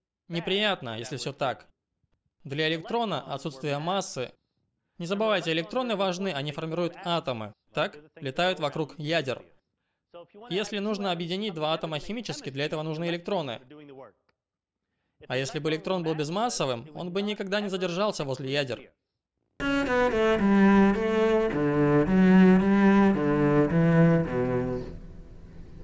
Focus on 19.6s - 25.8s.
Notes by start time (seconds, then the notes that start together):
19.60 C#4
19.86 B3
20.11 A3
20.40 G3
20.94 A3
21.53 D3
22.06 F#3
22.60 G3
23.14 D3
23.70 E3
24.25 B2